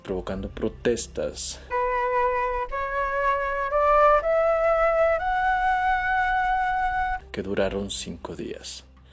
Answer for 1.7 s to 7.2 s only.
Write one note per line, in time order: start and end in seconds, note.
1.70 2.67 B4
2.70 3.70 C#5
3.70 4.20 D5
4.22 5.18 E5
5.18 7.18 F#5